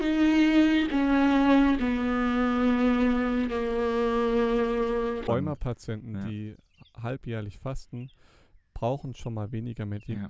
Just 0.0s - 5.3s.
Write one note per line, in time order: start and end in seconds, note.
0.00 0.87 D#4
0.90 1.77 C#4
1.79 3.50 B3
3.50 5.24 A#3